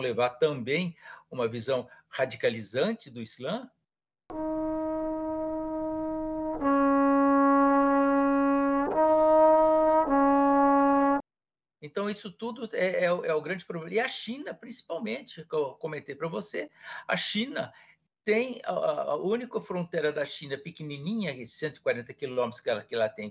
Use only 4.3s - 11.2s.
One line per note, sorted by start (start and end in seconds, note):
4.30 6.60 D#4
6.60 8.90 C#4
8.91 10.06 D#4
10.06 11.20 C#4